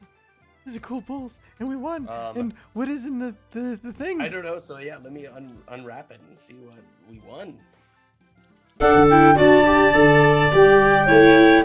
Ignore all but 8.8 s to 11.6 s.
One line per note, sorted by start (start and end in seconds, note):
8.80 9.09 D4
8.80 8.94 D4
8.80 9.35 A4
8.80 9.06 F#5
8.94 9.37 D3
9.09 9.35 E4
9.09 9.38 G5
9.35 9.94 D4
9.35 9.64 F#4
9.35 11.05 D5
9.35 10.54 A5
9.65 9.93 G4
9.93 10.51 D3
9.93 10.50 A4
10.52 11.09 G3
10.52 11.07 G4
10.52 11.65 G5
11.05 11.65 A3
11.05 11.64 E4
11.05 11.63 C#5